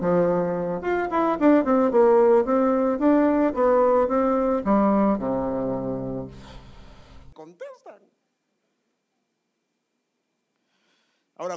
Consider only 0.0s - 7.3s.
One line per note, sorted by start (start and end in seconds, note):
0.00 0.81 F3
0.81 1.08 F4
1.10 1.38 E4
1.39 1.64 D4
1.64 1.91 C4
1.91 2.44 A#3
2.44 2.99 C4
2.99 3.53 D4
3.54 4.08 B3
4.08 4.62 C4
4.64 5.18 G3
5.18 6.27 C3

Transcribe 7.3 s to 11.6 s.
contestan. Ahora,